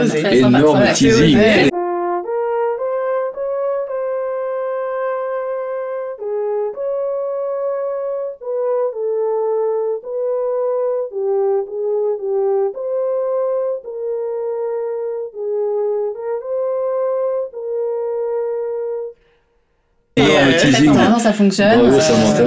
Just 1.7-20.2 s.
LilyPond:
\new Staff \with { instrumentName = "horn" } { \time 4/4 \tempo 4 = 110 f'4 ais'4 c''4 cis''4 | c''1~ | c''16 gis'4 cis''2~ cis''8.~ | cis''16 b'4 a'2 b'8.~ |
b'4~ b'16 g'4 gis'4 g'8.~ | g'16 c''2 ais'4.~ ais'16~ | ais'4 gis'4. ais'8 c''4~ | c''4 ais'2. | }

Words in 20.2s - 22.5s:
énorme teasing. Ça fonctionne. Bravo, Samantha.